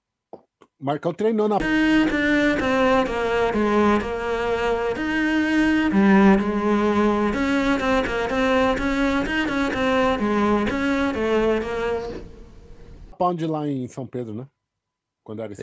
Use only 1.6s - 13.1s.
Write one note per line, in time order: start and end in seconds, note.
1.60 2.08 D#4
2.10 2.58 D4
2.59 3.06 C4
3.06 3.53 A#3
3.53 4.00 G#3
4.00 4.95 A#3
4.95 5.91 D#4
5.91 6.38 G3
6.38 7.33 G#3
7.33 7.80 C#4
7.80 8.04 C4
8.06 8.29 A#3
8.29 8.77 C4
8.78 9.25 C#4
9.26 9.48 D#4
9.48 9.72 C#4
9.73 10.19 C4
10.19 10.66 G#3
10.70 11.14 C#4
11.14 11.61 A3
11.61 12.09 A#3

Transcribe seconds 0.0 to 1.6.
Marcão treinou na